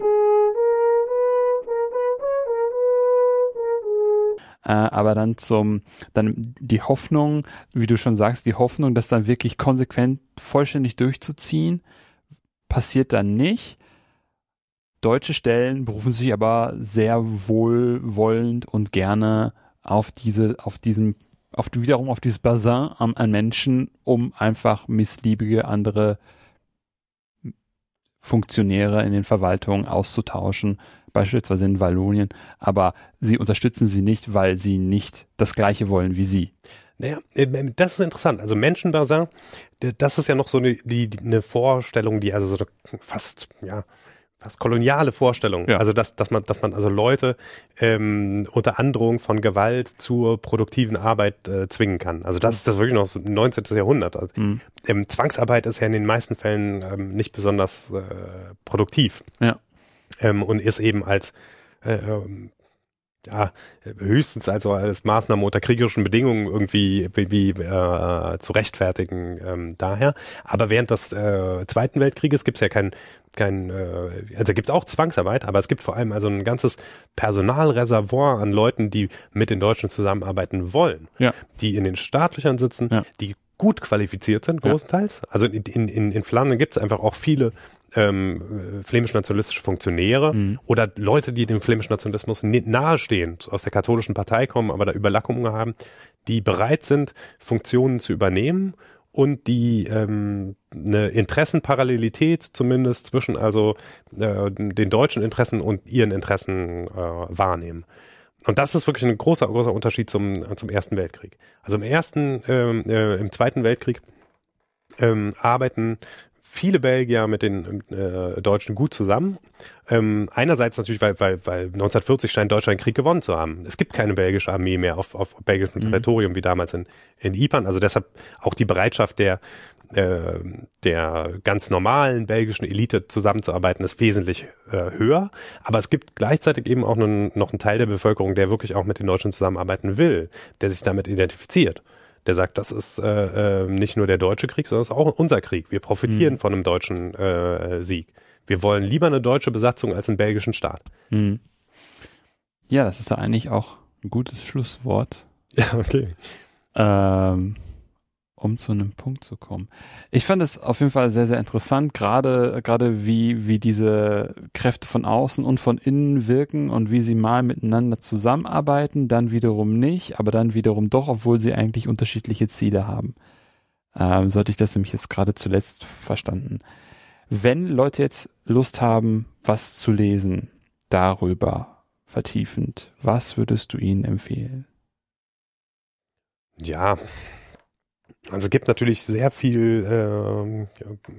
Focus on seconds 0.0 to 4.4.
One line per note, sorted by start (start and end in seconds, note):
0.00 0.54 G#4
0.54 1.07 A#4
1.07 1.61 B4
1.66 1.91 A#4
1.91 2.18 B4
2.19 2.46 C#5
2.46 2.71 A#4
2.71 3.53 B4
3.55 3.82 A#4
3.82 4.36 G#4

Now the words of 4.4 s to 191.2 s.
äh, aber dann zum, dann die Hoffnung, wie du schon sagst, die Hoffnung, das dann wirklich konsequent vollständig durchzuziehen, passiert dann nicht. Deutsche Stellen berufen sich aber sehr wohlwollend und gerne auf diese, auf diesem, auf wiederum auf dieses Bassin an, an Menschen, um einfach missliebige andere Funktionäre in den Verwaltungen auszutauschen, beispielsweise in Wallonien, aber sie unterstützen sie nicht, weil sie nicht das Gleiche wollen wie sie. Naja, ähm, das ist interessant. Also Menschenbassin, das ist ja noch so eine, die, eine Vorstellung, die also so fast, ja, fast koloniale Vorstellung. Ja. Also dass, dass man, dass man also Leute ähm, unter Androhung von Gewalt zur produktiven Arbeit äh, zwingen kann. Also das ist das wirklich noch so 19. Jahrhundert. Also, mhm. ähm, Zwangsarbeit ist ja in den meisten Fällen ähm, nicht besonders äh, produktiv. Ja. Ähm, und ist eben als äh, ähm, ja, höchstens also als Maßnahme unter kriegerischen Bedingungen irgendwie wie, äh, zu rechtfertigen ähm, daher. Aber während des äh, Zweiten Weltkrieges gibt's ja kein, kein äh, also gibt's auch Zwangsarbeit, aber es gibt vor allem also ein ganzes Personalreservoir an Leuten, die mit den Deutschen zusammenarbeiten wollen, ja. die in den Startlöchern sitzen, ja. die gut qualifiziert sind, großenteils. Ja. Also in, in, in Flandern gibt es einfach auch viele ähm, flämisch-nationalistische Funktionäre mhm. oder Leute, die dem flämischen Nationalismus nahestehen, aus der katholischen Partei kommen, aber da Überlappungen haben, die bereit sind, Funktionen zu übernehmen und die ähm, eine Interessenparallelität zumindest zwischen also äh, den deutschen Interessen und ihren Interessen äh, wahrnehmen. Und das ist wirklich ein großer, großer Unterschied zum, zum Ersten Weltkrieg. Also im ersten, ähm, äh, im Zweiten Weltkrieg ähm, arbeiten viele Belgier mit den äh, Deutschen gut zusammen. Ähm, einerseits natürlich, weil, weil, weil 1940 scheint Deutschland Krieg gewonnen zu haben. Es gibt keine belgische Armee mehr auf, auf belgischem mhm. Territorium wie damals in, in Ypern. Also deshalb auch die Bereitschaft der äh, der ganz normalen belgischen Elite zusammenzuarbeiten, ist wesentlich äh, höher. Aber es gibt gleichzeitig eben auch einen, noch einen Teil der Bevölkerung, der wirklich auch mit den Deutschen zusammenarbeiten will, der sich damit identifiziert der sagt, das ist äh, äh, nicht nur der deutsche Krieg, sondern es ist auch unser Krieg. Wir profitieren mhm. von einem deutschen äh, Sieg. Wir wollen lieber eine deutsche Besatzung als einen belgischen Staat. Mhm. Ja, das ist ja eigentlich auch ein gutes Schlusswort. Ja, okay. Ähm, um zu einem Punkt zu kommen. Ich fand es auf jeden Fall sehr, sehr interessant, gerade, gerade wie, wie diese Kräfte von außen und von innen wirken und wie sie mal miteinander zusammenarbeiten, dann wiederum nicht, aber dann wiederum doch, obwohl sie eigentlich unterschiedliche Ziele haben. Ähm, sollte ich das nämlich jetzt gerade zuletzt verstanden. Wenn Leute jetzt Lust haben, was zu lesen, darüber vertiefend, was würdest du ihnen empfehlen? Ja, also es gibt natürlich sehr viel ähm,